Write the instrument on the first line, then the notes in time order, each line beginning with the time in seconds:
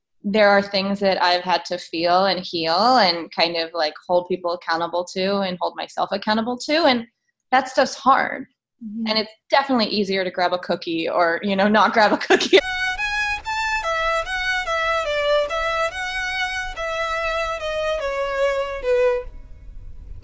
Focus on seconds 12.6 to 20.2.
violin
12.60 F#5
12.97 G#5
13.45 A5
13.83 E5
14.25 F#5
14.66 E5
15.05 D5
15.49 E5
15.91 F#5
16.76 E5
17.59 D#5
17.99 C#5
18.82 B4